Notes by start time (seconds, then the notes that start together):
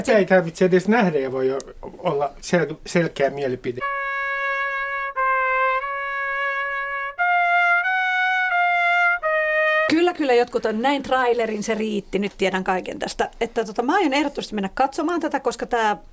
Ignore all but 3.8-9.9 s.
3.80 C#5
5.15 C5
5.80 C#5
7.17 F5
7.83 F#5
8.50 F5
9.22 D#5